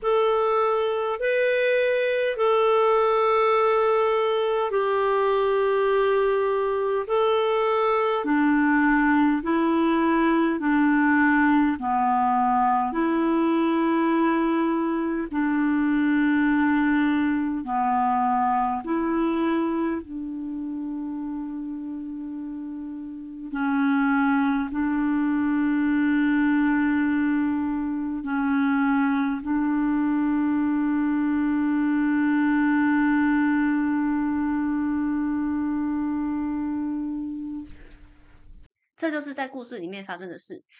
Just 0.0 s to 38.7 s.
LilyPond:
\new Staff \with { instrumentName = "clarinet" } { \time 4/4 \tempo 4 = 51 a'4 b'4 a'2 | g'2 a'4 d'4 | e'4 d'4 b4 e'4~ | e'4 d'2 b4 |
e'4 d'2. | cis'4 d'2. | cis'4 d'2.~ | d'1 | }